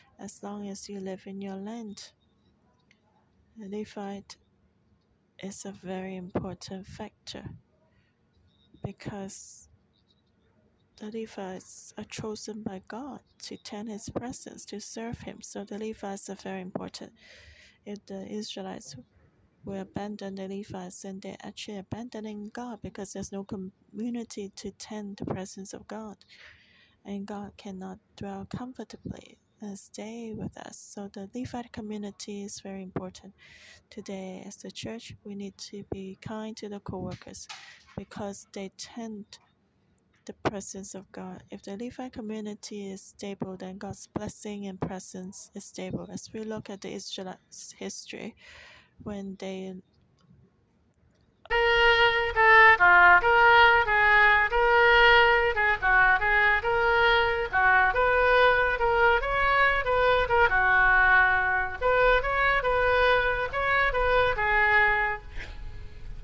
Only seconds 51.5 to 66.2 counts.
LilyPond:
\new Staff \with { instrumentName = "oboe" } { \time 4/4 \tempo 4 = 140 ais'2 a'4 f'4 | ais'4. gis'4. ais'4~ | ais'4. gis'8 fis'4 gis'4 | ais'2 fis'4 b'4~ |
b'4 ais'4 cis''4. b'8~ | b'8 ais'8 fis'2. | b'4 cis''4 b'2 | cis''4 b'4 gis'2 | }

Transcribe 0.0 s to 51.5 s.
as long as you live in your land. The Levite is a very important factor because the Levites are chosen by God to tend His presence, to serve Him. So the Levites are very important. If the Israelites will abandon the Levites, and they're actually abandoning God because there's no community to tend the presence of God. And God cannot dwell comfortably and stay with us. So the Levite community is very important. Today, as the church, we need to be kind to the co-workers because they tend the presence of God. If the Levite community is stable, then God's blessing and presence is stable. As we look at the Israelites' history, when they